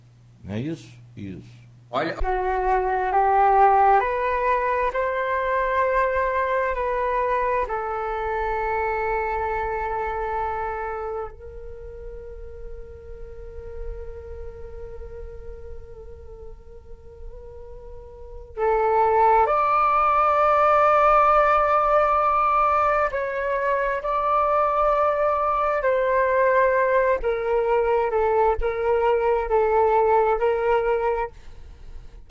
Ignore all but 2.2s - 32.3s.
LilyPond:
\new Staff \with { instrumentName = "flute" } { \time 4/4 \tempo 4 = 66 fis'4 g'4 b'4 c''4~ | c''4 b'4 a'2~ | a'2 ais'2~ | ais'1~ |
ais'2 a'4 d''4~ | d''2. cis''4 | d''2 c''4. ais'8~ | ais'8 a'8 ais'4 a'4 ais'4 | }